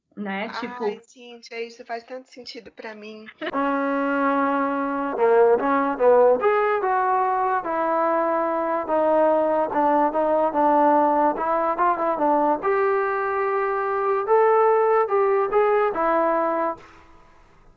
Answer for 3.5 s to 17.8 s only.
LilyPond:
\new Staff \with { instrumentName = "trombone" } { \time 4/4 \tempo 4 = 145 cis'1 | ais4 cis'4 b4 gis'4 | fis'2 e'2~ | e'4 dis'2 d'4 |
dis'4 d'2 e'4 | f'8 e'8 d'4 g'2~ | g'2 a'2 | g'4 gis'4 e'2 | }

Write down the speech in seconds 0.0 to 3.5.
né? Tipo... Ai, Cíntia, isso faz tanto sentido para mim.